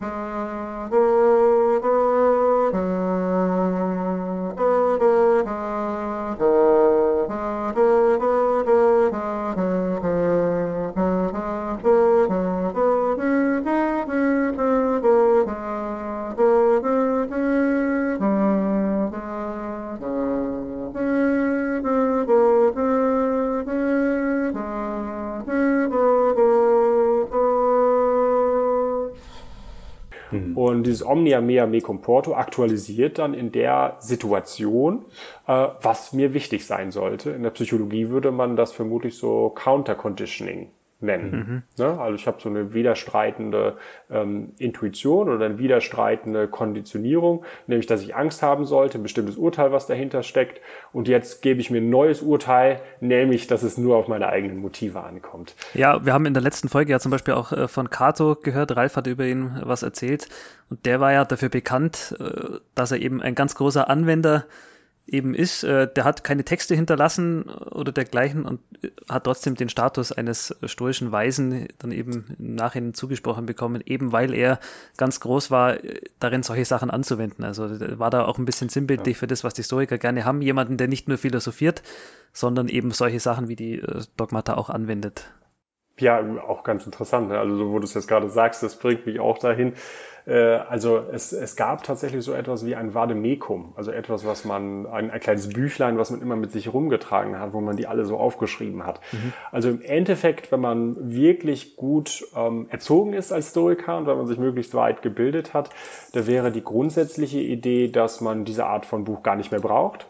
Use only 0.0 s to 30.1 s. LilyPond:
\new Staff \with { instrumentName = "bassoon" } { \time 4/4 \tempo 4 = 66 gis4 ais4 b4 fis4~ | fis4 b8 ais8 gis4 dis4 | gis8 ais8 b8 ais8 gis8 fis8 f4 | fis8 gis8 ais8 fis8 b8 cis'8 dis'8 cis'8 |
c'8 ais8 gis4 ais8 c'8 cis'4 | g4 gis4 cis4 cis'4 | c'8 ais8 c'4 cis'4 gis4 | cis'8 b8 ais4 b2 | }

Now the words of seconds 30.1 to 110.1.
Mhm. Und dieses omnia mea me comporto aktualisiert dann in der Situation, äh, was mir wichtig sein sollte. In der Psychologie würde man das vermutlich so Counter-Conditioning nennen. Mhm. Ne? Also ich habe so eine widerstreitende ähm, Intuition oder eine widerstreitende Konditionierung, nämlich dass ich Angst haben sollte, ein bestimmtes Urteil, was dahinter steckt. Und jetzt gebe ich mir ein neues Urteil, nämlich, dass es nur auf meine eigenen Motive ankommt. Ja, wir haben in der letzten Folge ja zum Beispiel auch äh, von Cato gehört, Ralf hat über ihn was erzählt. Und der war ja dafür bekannt, äh, dass er eben ein ganz großer Anwender eben ist, äh, der hat keine Texte hinterlassen oder dergleichen und hat trotzdem den Status eines stoischen Weisen dann eben im Nachhinein zugesprochen bekommen, eben weil er ganz groß war, darin solche Sachen anzuwenden. Also war da auch ein bisschen sinnbildlich für das, was die Historiker gerne haben, jemanden, der nicht nur philosophiert, sondern eben solche Sachen wie die äh, Dogmata auch anwendet. Ja, auch ganz interessant. Ne? Also so, wo du es jetzt gerade sagst, das bringt mich auch dahin, äh, also es, es gab tatsächlich so etwas wie ein Vademekum, also etwas, was man, ein, ein kleines Büchlein, was man immer mit sich rumgetragen hat, wo man die alle so aufgeschrieben hat. Mhm. Also im Endeffekt, wenn man wirklich gut ähm, erzogen ist als Stoiker und wenn man sich möglichst weit gebildet hat, da wäre die grundsätzliche Idee, dass man diese Art von Buch gar nicht mehr braucht,